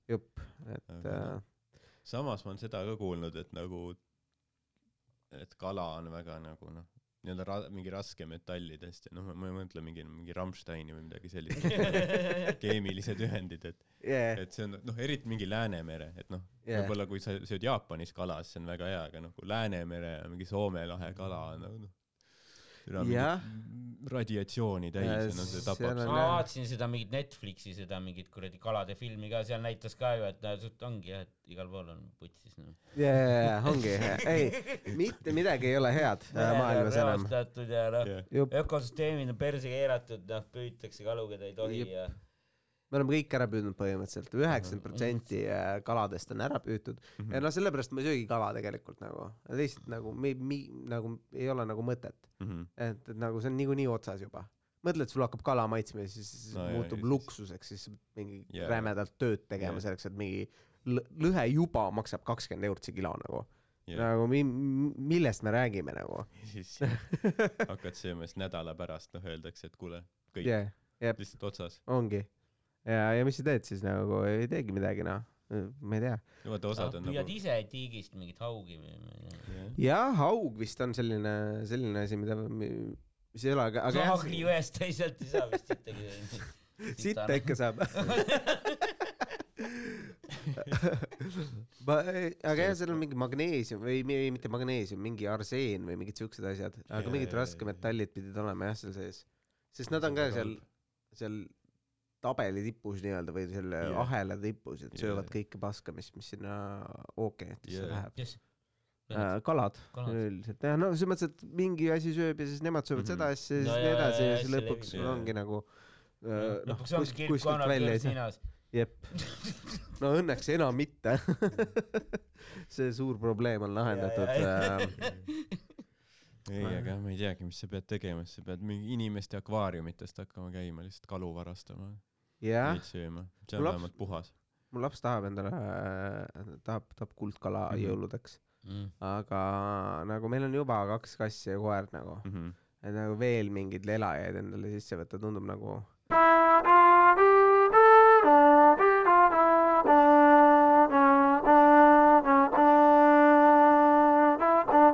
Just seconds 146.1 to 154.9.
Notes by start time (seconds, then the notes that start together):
146.10 E4
146.64 F4
147.16 G4
147.72 A4
148.23 D4
148.78 G4
149.05 F4
149.31 E4
149.86 D4
150.89 C#4
151.45 D4
152.23 C#4
152.56 D4
154.39 E4
154.71 D4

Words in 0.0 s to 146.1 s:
jupp, et Aga äh, samas ma olen seda ka kuulnud, et nagu, et kala on väga nagu noh, nii-öelda ra-, mingi raskmetallidest ja noh, ma ei mõtle mingi, mingi Rammsteini või midagi sellist, keemilised ühendid, et yeah, et see on noh, eriti mingi Läänemere, et noh yeah., võib-olla kui sa sööd Jaapanis kala, siis see on väga hea, aga noh, kui Läänemere ja mingi Soome lahe kala on nagu noh, Jah. Radiatsiooni täis Ja ja noh, see tapab ma vaatasin seda mingit Netflixi seda mingit kuradi kalade filmi ka, seal näitas ka ju, et suht ongi jah, et igal pool on putsis noh. yeah, ongi, ei, mitte midagi ei ole head äh, maailmas enam. reostatud ja noh jupp, ökosüsteemid on perse keeratud, noh püütakse kalu, keda ei tohi Jep. ja me oleme kõik ära püüdnud põhimõtteliselt, üheksakümmend protsenti äh, kaladest on ära püütud Mhm. ja noh, sellepärast ma ei söögi kala tegelikult nagu, lihtsalt nagu me, mi, nagu ei ole nagu mõtet, Mhm. et, et nagu see on niikuinii otsas juba. mõtled, sul hakkab kala maitsma ja siis, siis No no, muutub ja siis- luksuseks, siis mingi yeah. rämedalt tööd tegema yeah. selleks, et mingi lõ- lõhe juba maksab kakskümmend eurot see kilo nagu Jah. yeah.. nagu mi, millest me räägime nagu siis hakkad sööma, siis nädala pärast noh, öeldakse, et kuule, kõik yeah., jep, lihtsalt otsas. ongi. ja, ja mis sa teed siis nagu, ei teegi midagi noh, ma ei tea. vaata, osad on püüad nagu ise tiigist mingit haugi või ei tea. jah, haug vist on selline, selline asi, mida, mis ei ole, aga, aga Saagri jõest teisalt ei saa vist sittagi. sitta ikka saab. ma, aga jah, seal on mingi magneesium või mi- mitte magneesium, mingi arseen või mingid siuksed asjad, aga mingid raskemetallid pidid olema jah seal sees, sest nad on ka seal, seal tabeli tipus nii-öelda või selle Jaa. ahela tipus, et söövad jaa. kõike paska, mis, mis sinna ookeanitesse Jaa. läheb. kes? Äh, kalad, Kalad. üldiselt jah, no selles mõttes, et mingi asi sööb ja siis nemad söövad Mhm. seda asja ja No siis jaa, nii edasi ja siis lõpuks sul ongi nagu äh, noh, kuskilt välja ei saa. jep, no õnneks enam mitte. see suur probleem on lahendatud Jaa, jaa, äh, ei, aga ma ei teagi, mis sa pead tegema, sa pead mingi inimeste akvaariumitest hakkama käima, lihtsalt kalu varastama, neid sööma, see on vähemalt puhas. mu laps tahab endale, tahab, tahab kuldkala Mhm. jõuludeks, Mm. aga nagu meil on juba kaks kassi ja koer nagu, Mhm. et nagu veel mingeid lelajaid endale sisse võtta tundub nagu,